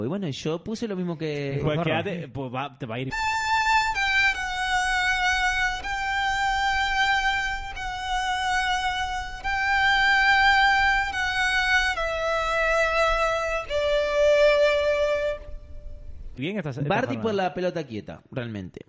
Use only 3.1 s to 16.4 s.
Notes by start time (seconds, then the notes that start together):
3.10 A5
3.95 G5
4.34 F#5
5.83 G5
7.76 F#5
9.43 G5
11.12 F#5
11.95 E5
13.69 D5